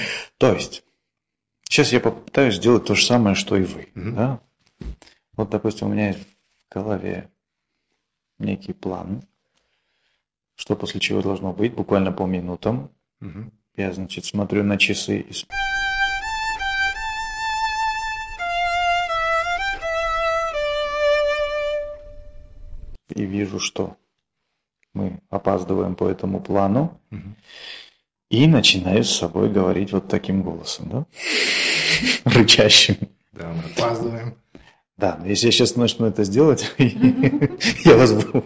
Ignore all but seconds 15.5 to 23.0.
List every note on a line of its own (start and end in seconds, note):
15.50 16.21 G5
16.21 16.57 A5
16.59 16.94 G5
16.94 18.37 A5
18.38 19.08 F5
19.08 19.43 E5
19.43 19.57 F5
19.57 19.75 G5
19.81 20.53 E5
20.53 21.96 D5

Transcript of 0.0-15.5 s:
То есть, сейчас я попытаюсь сделать то же самое, что и вы. Мгм. Да? Вот, допустим, у меня есть в голове некий план, что после чего должно быть, буквально по минутам. Мгм. Я, значит, смотрю на часы и,